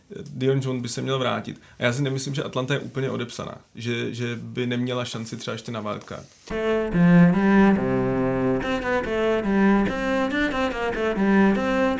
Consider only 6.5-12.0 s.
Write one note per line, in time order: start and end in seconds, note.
6.50 6.92 A3
6.93 7.33 F3
7.33 7.76 G3
7.77 8.61 C3
8.62 8.82 C4
8.82 9.03 B3
9.04 9.43 A3
9.43 9.86 G3
9.88 10.31 C4
10.31 10.51 D4
10.51 10.71 C4
10.71 10.92 A#3
10.94 11.16 A3
11.16 11.55 G3
11.55 11.97 C4